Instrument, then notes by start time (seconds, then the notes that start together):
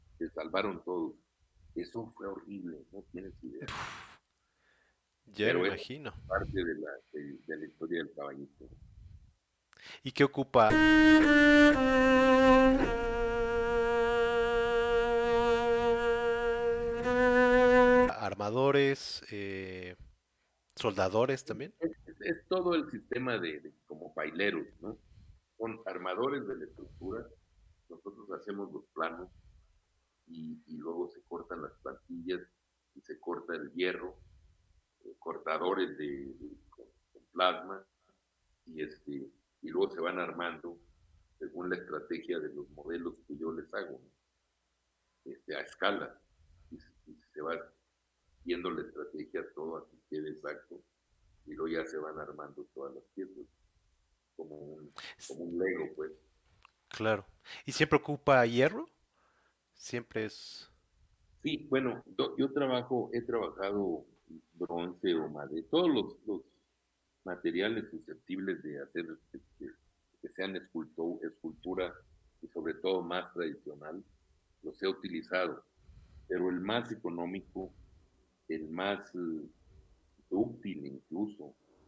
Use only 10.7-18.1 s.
cello
10.70 D#4
11.24 D4
11.73 C4
12.84 A#3
17.03 B3